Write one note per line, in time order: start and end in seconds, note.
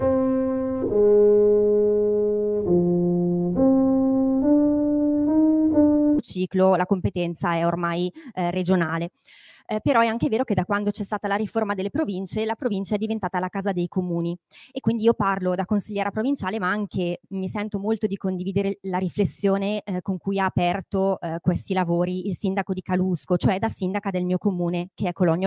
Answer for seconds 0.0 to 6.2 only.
0.00 0.87 C4
0.89 2.65 G#3
2.66 3.54 F3
3.55 4.42 C4
4.42 5.26 D4
5.26 5.70 D#4
5.73 6.17 D4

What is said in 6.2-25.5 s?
ciclo la competenza è ormai eh, regionale eh, però è anche vero che da quando c'è stata la riforma delle province, la provincia è diventata la casa dei comuni e quindi io parlo da consigliera provinciale, ma anche mi sento molto di condividere la riflessione eh, con cui ha aperto eh, questi lavori il sindaco di Calusco, cioè da sindaca del mio comune, che è Cologno